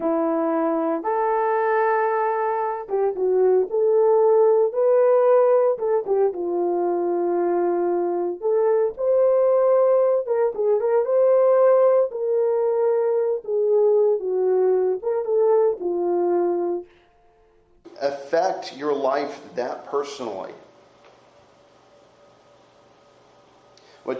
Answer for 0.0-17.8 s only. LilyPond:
\new Staff \with { instrumentName = "horn" } { \time 4/4 \tempo 4 = 114 e'2 a'2~ | a'4. g'8 fis'4 a'4~ | a'4 b'2 a'8 g'8 | f'1 |
a'4 c''2~ c''8 ais'8 | gis'8 ais'8 c''2 ais'4~ | ais'4. gis'4. fis'4~ | fis'8 ais'8 a'4 f'2 | }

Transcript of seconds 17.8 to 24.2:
affect your life that personally. What